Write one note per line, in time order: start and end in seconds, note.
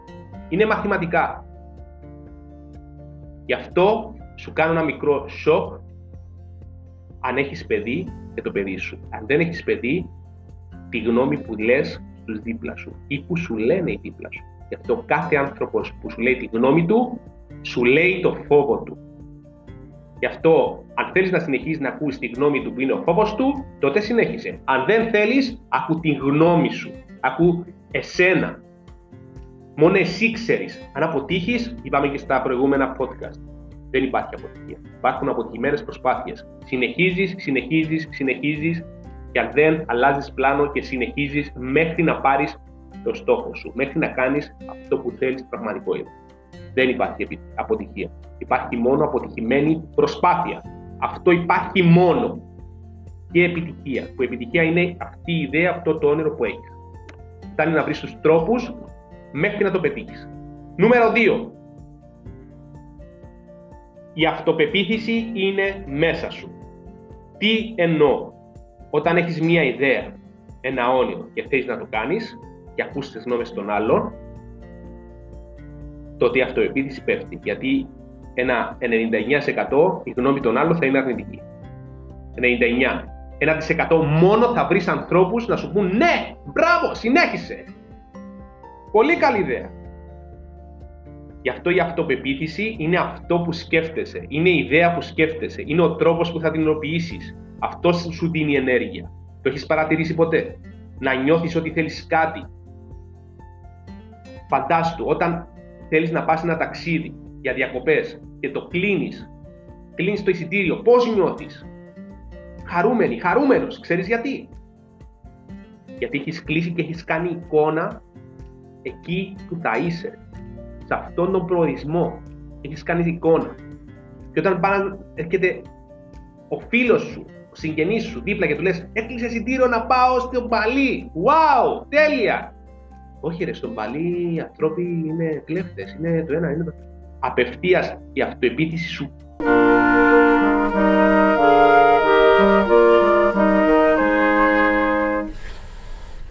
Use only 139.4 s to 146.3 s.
139.40 140.08 A#2
139.40 140.72 D4
139.40 140.69 F4
139.40 140.70 A#4
140.08 140.40 A#3
140.40 140.72 G#3
140.69 141.35 G3
140.69 141.38 D#4
140.69 143.95 A#4
140.69 141.36 D#5
141.35 142.01 D3
141.35 142.03 G#4
141.35 141.98 F5
141.98 142.35 D#3
141.98 142.65 G4
141.98 142.63 D#5
142.38 142.68 G3
142.65 143.00 A#3
142.65 143.30 F4
142.65 143.33 D5
143.00 143.33 G#3
143.33 143.65 G3
143.33 145.30 D#4
143.33 143.96 D#5
143.65 143.98 D#3
143.96 145.29 G#3
143.96 145.27 G#4
143.96 145.26 C5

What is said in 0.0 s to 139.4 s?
Είναι μαθηματικά. Γι' αυτό σου κάνω ένα μικρό σοκ αν έχεις παιδί και το παιδί σου. Αν δεν έχεις παιδί, τη γνώμη που λες στους δίπλα σου ή που σου λένε οι δίπλα σου. Γι' αυτό κάθε άνθρωπος που σου λέει τη γνώμη του, σου λέει το φόβο του. Γι' αυτό, αν θέλεις να συνεχίσεις να ακούσει τη γνώμη του που είναι ο φόβος του, τότε συνέχισε. Αν δεν θέλεις, ακού τη γνώμη σου. Ακού εσένα. Μόνο εσύ ξέρεις. Αν αποτύχεις, είπαμε και στα προηγούμενα podcast. Δεν υπάρχει αποτυχία. Υπάρχουν αποτυχημένες προσπάθειες. Συνεχίζεις, συνεχίζεις, συνεχίζεις και αν δεν αλλάζεις πλάνο και συνεχίζεις μέχρι να πάρεις το στόχο σου, μέχρι να κάνεις αυτό που θέλεις πραγματικότητα. Δεν υπάρχει αποτυχία. Υπάρχει μόνο αποτυχημένη προσπάθεια. Αυτό υπάρχει μόνο. Και επιτυχία. Που επιτυχία είναι αυτή η ιδέα, αυτό το όνειρο που έχεις. Φτάνει να βρεις τους τρόπους μέχρι να το πετύχεις. Νούμερο 2. Η αυτοπεποίθηση είναι μέσα σου. Τι εννοώ; Όταν έχεις μία ιδέα, ένα όνειρο και θέλεις να το κάνεις και ακούς τις γνώμες των άλλων, τότε η αυτοπεποίθηση πέφτει. Γιατί ένα 99% η γνώμη των άλλων θα είναι αρνητική. 99. Ένα 1% μόνο θα βρεις ανθρώπους να σου πούν ναι, μπράβο, συνέχισε. Πολύ καλή ιδέα. Γι' αυτό η αυτοπεποίθηση είναι αυτό που σκέφτεσαι. Είναι η ιδέα που σκέφτεσαι. Είναι ο τρόπος που θα την υλοποιήσεις. Αυτό σου δίνει ενέργεια. Το έχεις παρατηρήσει ποτέ; Να νιώθεις ότι θέλεις κάτι. Φαντάστου, όταν θέλεις να πας ένα ταξίδι για διακοπές και το κλείνεις, κλείνεις το εισιτήριο, πώς νιώθεις; Χαρούμενη, χαρούμενος. Ξέρεις γιατί; Γιατί έχεις κλείσει και έχεις κάνει εικόνα εκεί που θα είσαι σε αυτόν τον προορισμό. Έχεις κάνει εικόνα. Και όταν πάνε, έρχεται ο φίλος σου, ο συγγενής σου δίπλα και του λες: Έκλεισε εισιτήριο να πάω στο Παλί. Wow, τέλεια! Όχι, ρε, στον Παλί οι άνθρωποι είναι κλέφτες. Είναι το ένα, είναι το. Απευθείας η αυτοεπίθεση σου